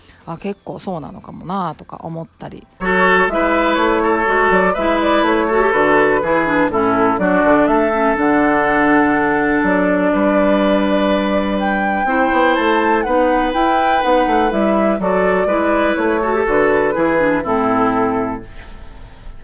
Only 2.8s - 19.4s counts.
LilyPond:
<<
  \new Staff \with { instrumentName = "flute" } { \time 4/4 \tempo 4 = 123 cis''4 e''4 cis''4. d''8 | e''8 d''8 cis''4 b'2 | a'4 d''4 e''4 fis''4~ | fis''2 d''2~ |
d''2 g''2 | a''4 fis''4 g''4 fis''4 | e''4 d''2 cis''4 | b'2 a'2 | }
  \new Staff \with { instrumentName = "oboe" } { \time 4/4 a'4 b'4. a'4. | b'4. a'4. gis'4 | e'4 fis'4 a'2~ | a'2. b'4~ |
b'2. c''4~ | c''4 b'2.~ | b'4 a'4 b'4. a'8~ | a'4 gis'4 e'2 | }
  \new Staff \with { instrumentName = "clarinet" } { \time 4/4 fis'4 e'2 fis'4 | e'4. fis'16 g'16 fis'4 e'8 d'8 | cis'4 d'4. cis'8 d'4~ | d'1~ |
d'2. e'4~ | e'4 dis'4 e'4 dis'4 | e'4 fis'4 e'4. fis'16 g'16 | fis'4 e'8 d'8 c'2 | }
  \new Staff \with { instrumentName = "bassoon" } { \time 4/4 fis4 gis4 a4 gis8 fis8 | gis4 a4 d4 e4 | a,4 fis8 d8 a4 d4~ | d2 fis4 g4~ |
g2. c'8 b8 | a4 b4 e'4 b8 a8 | g4 fis4 gis4 a4 | d4 e4 a,2 | }
>>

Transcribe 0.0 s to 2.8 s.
あ結構そうなのかもなとか思ったり